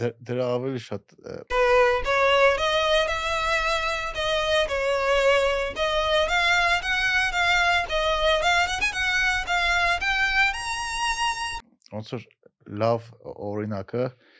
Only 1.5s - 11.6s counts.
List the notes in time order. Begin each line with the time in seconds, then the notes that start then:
1.50 B4
2.04 C#5
2.57 D#5
3.07 E5
4.14 D#5
4.67 C#5
5.76 D#5
6.28 F5
6.81 F#5
7.32 F5
7.89 D#5
8.42 F5
8.67 F#5
8.81 G#5
8.92 F#5
9.46 F5
10.00 G5
10.53 A#5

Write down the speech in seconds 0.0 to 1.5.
դրա ավելի շատ